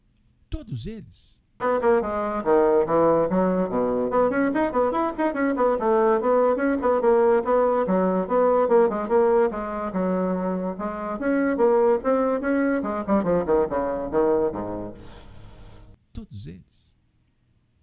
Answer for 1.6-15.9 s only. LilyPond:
\new Staff \with { instrumentName = "bassoon" } { \time 4/4 \tempo 4 = 144 b8 ais8 gis4 dis4 e4 | fis4 b,4 b8 cis'8 dis'8 b8 | e'8 dis'8 cis'8 b8 a4 b4 | cis'8 b8 ais4 b4 fis4 |
b4 ais8 gis8 ais4 gis4 | fis2 gis4 cis'4 | ais4 c'4 cis'4 gis8 g8 | f8 dis8 cis4 dis4 gis,4 | }